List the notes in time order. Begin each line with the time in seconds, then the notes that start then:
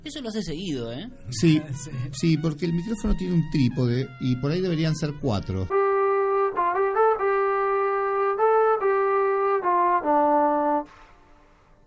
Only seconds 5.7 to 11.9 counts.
5.70 G4
6.56 F4
6.74 G4
6.95 A4
7.18 G4
8.37 A4
8.80 G4
9.62 F4
10.03 D4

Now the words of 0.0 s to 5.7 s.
Eso lo hace seguido, ¿eh? Sí, Sí. porque el micrófono tiene un trípode y por ahí deberían ser cuatro.